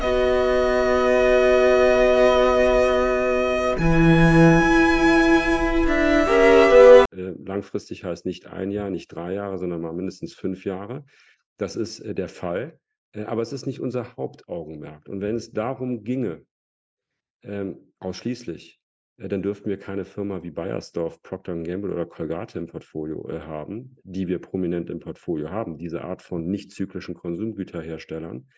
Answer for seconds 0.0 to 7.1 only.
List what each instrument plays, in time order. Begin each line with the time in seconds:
0.00 cello B3, viola F#4, violin B4 D#5
3.78 cello E3, viola E4, violin G#5
4.60 cello E4
5.86 cello D4, violin E5
6.26 cello C#4, viola G4, violin A#4
6.69 cello B3, violin B4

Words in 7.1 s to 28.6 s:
Äh, langfristig heißt nicht ein Jahr, nicht drei Jahre, sondern mal mindestens fünf Jahre. Das ist äh, der Fall. Äh, aber es ist nicht unser Hauptaugenmerk. Und wenn es darum ginge, ähm, ausschließlich, dann dürften wir keine Firma wie Bayersdorf, Procter Gamble oder Colgate im Portfolio haben, die wir prominent im Portfolio haben, diese Art von nicht zyklischen Konsumgüterherstellern.